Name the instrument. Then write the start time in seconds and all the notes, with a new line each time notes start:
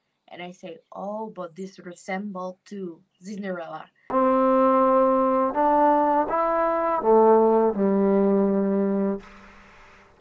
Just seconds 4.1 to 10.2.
trombone
4.10 C4
5.53 D4
6.29 E4
7.01 A3
7.74 G3